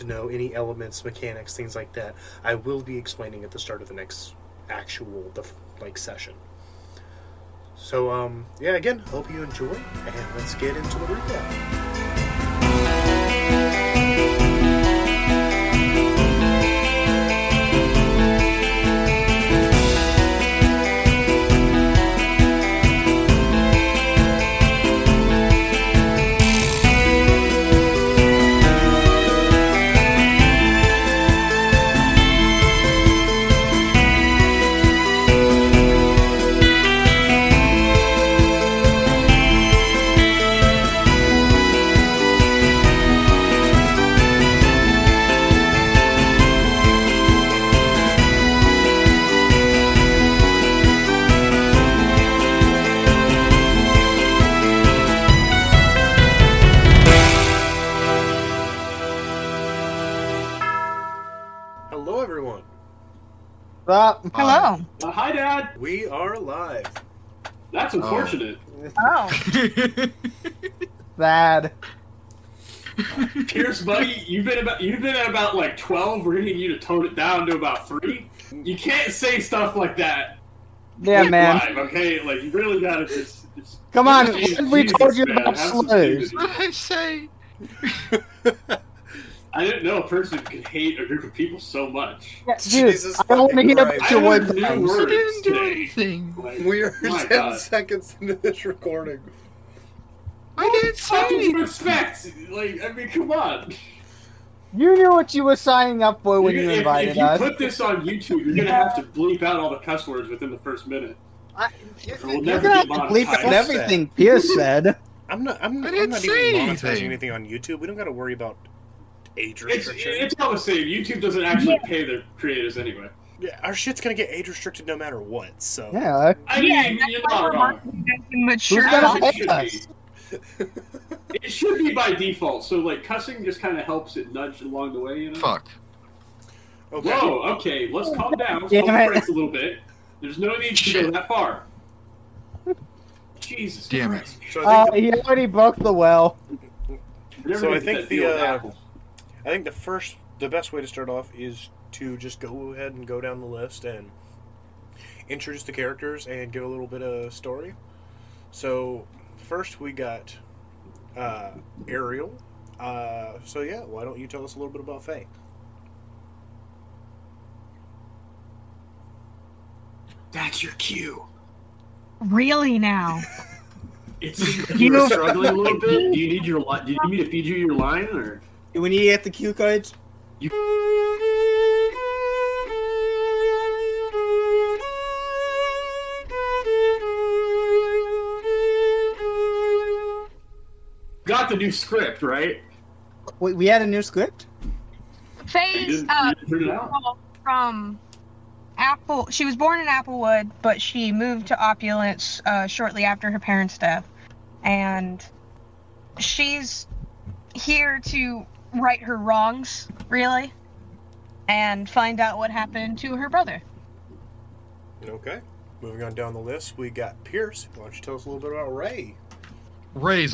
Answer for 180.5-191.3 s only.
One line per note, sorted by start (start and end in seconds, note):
180.50 181.19 G#4
181.19 181.91 A4
181.94 182.66 B4
182.68 184.11 A4
184.11 184.80 G#4
184.80 186.24 C#5
186.30 186.64 B4
186.64 187.00 A4
187.00 188.42 G#4
188.42 189.14 A4
189.17 190.26 G#4